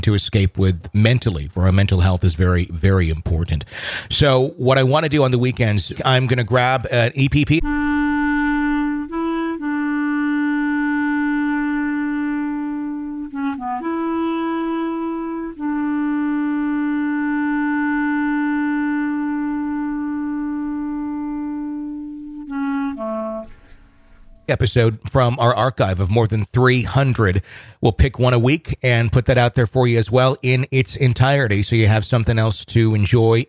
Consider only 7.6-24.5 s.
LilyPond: \new Staff \with { instrumentName = "clarinet" } { \time 4/4 \tempo 4 = 121 d'2. e'4 | d'1~ | d'2.~ d'8 cis'8 | b8 e'2.~ e'8 |
d'1~ | d'1~ | d'1~ | d'2 cis'4 a4 | }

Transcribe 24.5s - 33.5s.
episode from our archive of more than 300. We'll pick one a week and put that out there for you as well in its entirety so you have something else to enjoy